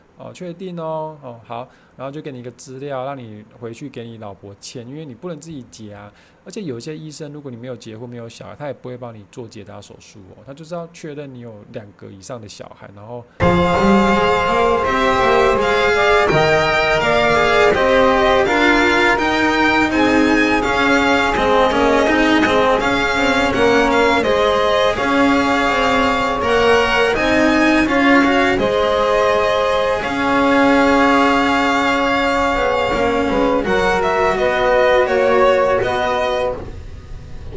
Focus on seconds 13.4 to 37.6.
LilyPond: <<
  \new Staff \with { instrumentName = "violin" } { \time 4/4 \tempo 4 = 83 f''2 e''4 f''4 | g''4 f''4 dis''4 f''4 | g''4 gis''4 f''4 dis''4~ | dis''4 f''4 fis''8 f''8 dis''4 |
f''2 fis''4 gis''4 | f''4 dis''2 f''4~ | f''1 | fis''8 e''8 dis''4 cis''4 dis''4 | }
  \new Staff \with { instrumentName = "saxophone" } { \time 4/4 c''2.~ c''8 d''8 | dis''4 d''4 c''4 ais'4~ | ais'4 gis'2.~ | gis'2 ais'4 c''4 |
cis''2. dis''4 | cis''4 c''2 cis''4~ | cis''2.~ cis''8 b'8 | ais'4 b'4 cis''4 b'4 | }
  \new Staff \with { instrumentName = "cello" } { \time 4/4 gis'2 g'4 gis'4 | ais'4. gis'8 g'4 f'4 | dis'2 cis'4 c'8 cis'8 | dis'8 c'8 cis'2 gis'4~ |
gis'2 ais'4 dis'4 | f'8 fis'8 gis'2.~ | gis'2. cis'4 | fis'1 | }
  \new Staff \with { instrumentName = "double bass" } { \time 4/4 f8 g8 gis8 ais8 c'8 ais8 gis4 | dis4 ais4 c'4 d'4 | dis'4 c'4 cis'4 gis8 ais8 | c'8 gis8 cis'8 c'8 ais4 gis4 |
cis'4 c'4 ais4 c'4 | cis'4 gis2 cis'4~ | cis'2~ cis'8 b8 ais8 gis8 | fis4 b4 ais4 b4 | }
>>